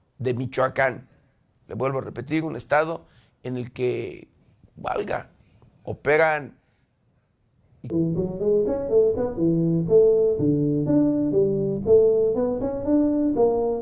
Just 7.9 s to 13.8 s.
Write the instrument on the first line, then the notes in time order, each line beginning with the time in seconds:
tuba
7.90 E3
8.15 F#3
8.39 G#3
8.66 C#4
8.89 A3
9.16 B3
9.37 E3
9.88 A3
10.39 D3
10.86 D4
11.31 G3
11.85 A3
12.35 B3
12.60 C#4
12.84 D4
13.35 A#3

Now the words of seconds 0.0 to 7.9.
de Michoacán. Le vuelvo a repetir, un estado en el que, valga, operan y